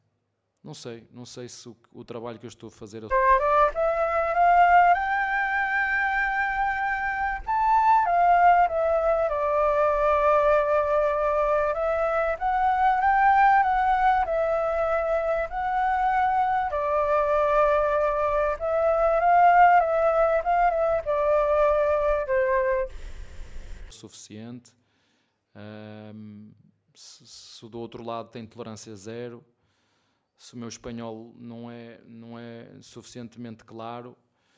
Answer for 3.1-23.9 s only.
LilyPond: \new Staff \with { instrumentName = "flute" } { \time 4/4 \tempo 4 = 97 c''8 d''8 e''4 f''4 g''4~ | g''2. a''4 | f''4 e''4 d''2~ | d''2 e''4 fis''4 |
g''4 fis''4 e''2 | fis''2 d''2~ | d''4 e''4 f''4 e''4 | f''8 e''8 d''2 c''4 | }